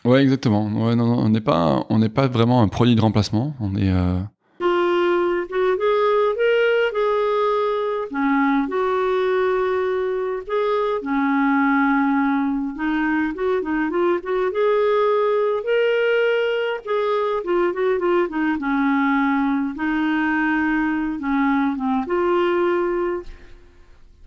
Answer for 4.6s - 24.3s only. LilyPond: \new Staff \with { instrumentName = "clarinet" } { \time 4/4 \tempo 4 = 103 f'4. fis'8 gis'4 ais'4 | gis'2 cis'4 fis'4~ | fis'2 gis'4 cis'4~ | cis'2 dis'4 fis'8 dis'8 |
f'8 fis'8 gis'2 ais'4~ | ais'4 gis'4 f'8 fis'8 f'8 dis'8 | cis'2 dis'2~ | dis'8 cis'4 c'8 f'2 | }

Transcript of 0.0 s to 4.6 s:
Ouais, exactement. Ouais, non, non, on n'est pas, on n'est pas vraiment un produit de remplacement. On est, euh,